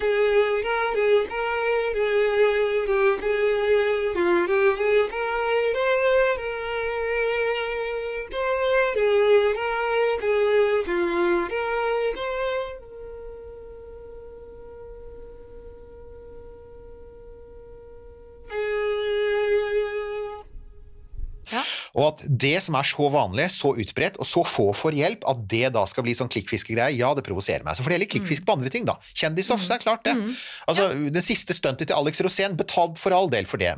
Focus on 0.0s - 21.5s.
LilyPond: \new Staff \with { instrumentName = "violin" } { \time 4/4 \tempo 4 = 94 gis'4 ais'8 gis'8 ais'4 gis'4~ | gis'8 g'8 gis'4. f'8 g'8 gis'8 | ais'4 c''4 ais'2~ | ais'4 c''4 gis'4 ais'4 |
gis'4 f'4 ais'4 c''4 | ais'1~ | ais'1~ | ais'4 gis'2. | }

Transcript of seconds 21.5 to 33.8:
Ja. Og at det som er så vanlig, så utbredt, og så få får hjelp, at det da skal bli sånn klikkfiskegreie, ja, det provoserer meg. Så for det gjelder klikkfisk på andre ting, da. Kjendisstoff, så er det klart det. Altså, Det siste stuntet til Alex Rosén, betalt for all del for det.